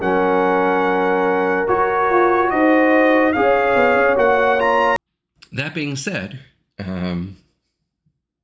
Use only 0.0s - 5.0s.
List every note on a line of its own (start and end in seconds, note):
0.00 1.68 F#3
0.00 1.67 C#4
0.00 2.50 A#4
0.00 1.68 F#5
1.67 3.34 F#4
1.67 2.10 F#4
1.67 2.50 C#5
2.10 2.51 F4
2.50 3.35 D#4
2.50 3.35 C5
2.50 3.32 D#5
3.32 3.76 C#4
3.32 4.16 G#4
3.32 4.96 C#5
3.32 4.15 F5
3.76 3.95 B3
3.95 4.16 C#4
4.16 4.96 A#3
4.16 4.57 F#4
4.16 4.60 F#5
4.58 4.96 F4
4.58 4.96 A#5